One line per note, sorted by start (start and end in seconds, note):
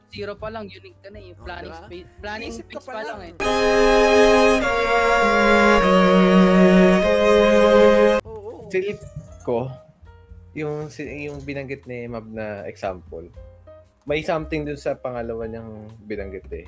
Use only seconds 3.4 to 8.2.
3.40 4.62 C4
3.40 4.60 G#4
3.40 4.62 D#5
3.40 4.61 G#5
4.61 5.21 A#3
4.61 7.01 A#4
4.61 7.02 C#5
4.61 5.81 F5
5.21 5.81 G#3
5.81 7.00 F#3
5.81 8.20 D#5
7.00 8.20 G#3
7.00 8.20 G#4
7.00 8.20 C5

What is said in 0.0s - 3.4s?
zero pa lang, unique ka na eh. Oh, Planning diba? space, planning Iisip space pa lang eh.